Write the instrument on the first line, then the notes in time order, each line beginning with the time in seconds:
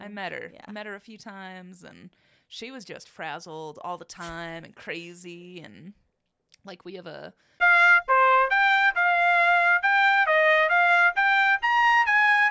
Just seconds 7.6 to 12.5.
trumpet
7.60 F5
8.08 C5
8.49 G5
8.95 F5
9.82 G5
10.26 D#5
10.69 F5
11.15 G5
11.62 A#5
12.06 G#5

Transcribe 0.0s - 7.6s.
I met her. Yeah. I met her a few times, and she was just frazzled all the time and crazy. And like we have a